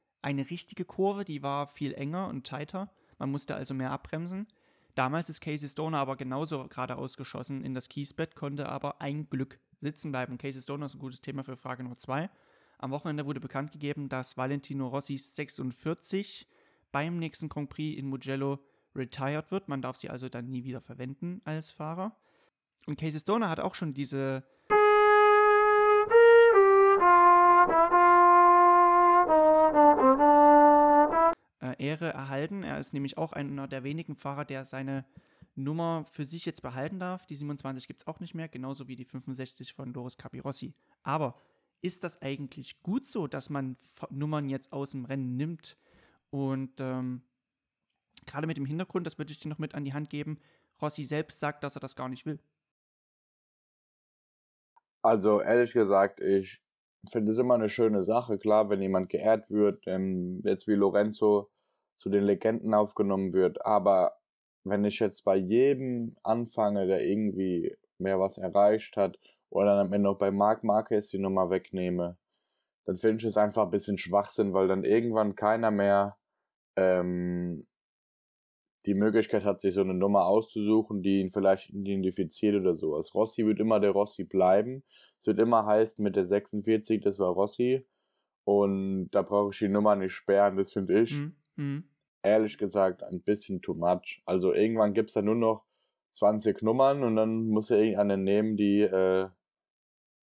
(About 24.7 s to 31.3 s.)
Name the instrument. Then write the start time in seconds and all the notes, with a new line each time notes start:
trombone
24.70 G#4
26.10 A#4
26.53 G4
26.99 F4
27.69 E4
27.91 F4
29.27 D#4
29.73 D4
30.00 C4
30.17 D4
31.12 E4